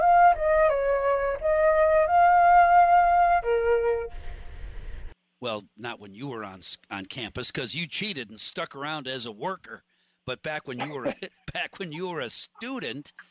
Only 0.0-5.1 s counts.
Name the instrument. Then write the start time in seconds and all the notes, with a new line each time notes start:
flute
0.00 F5
0.35 D#5
0.69 C#5
1.40 D#5
2.06 F5
3.42 A#4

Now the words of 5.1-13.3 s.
well, not when you were on on campus because you cheated and stuck around as a worker. But back when you were back when you were a student